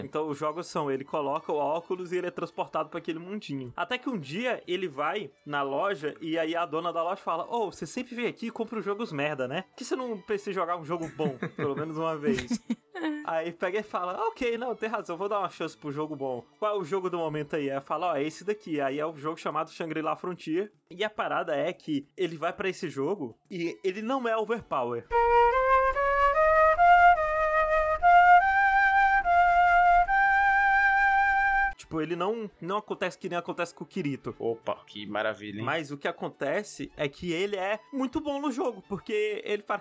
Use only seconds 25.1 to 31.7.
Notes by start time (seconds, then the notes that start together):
25.11 A#4
25.51 C5
25.94 C#5
26.34 D#5
26.76 F5
27.15 D#5
28.01 F5
28.40 G5
29.23 F5
30.07 G5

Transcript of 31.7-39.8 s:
Tipo, ele não, não acontece que nem acontece com o Kirito. Opa, que maravilha, hein? Mas o que acontece é que ele é muito bom no jogo, porque ele fala,